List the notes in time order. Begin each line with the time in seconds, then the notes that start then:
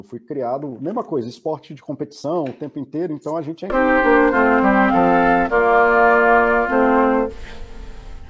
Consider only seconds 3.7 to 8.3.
3.70 C4 D#4 G4 C5
4.02 A#3 D4
4.31 A3 C4 F4
4.61 G3 G4
4.89 F3 A4 F5
5.49 A#3 F4 D5
6.67 A3 C4 C5